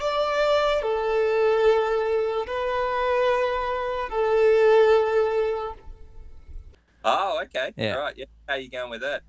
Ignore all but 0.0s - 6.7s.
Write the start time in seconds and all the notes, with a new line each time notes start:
0.00 D5
0.81 A4
2.47 B4
4.09 A4